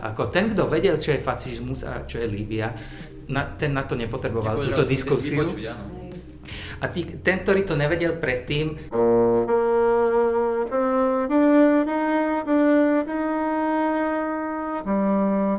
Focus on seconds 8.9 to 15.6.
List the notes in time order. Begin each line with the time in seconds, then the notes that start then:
8.91 A#2
9.46 A#3
10.70 C4
11.28 D4
11.85 D#4
12.45 D4
13.06 D#4
14.85 G3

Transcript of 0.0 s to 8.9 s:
Ako ten, kto vedel, čo je fašizmus a čo je Lívia, na, ten na to nepotreboval túto diskusiu. Vypočuť, a tí, ten, ktorý to nevedel predtým,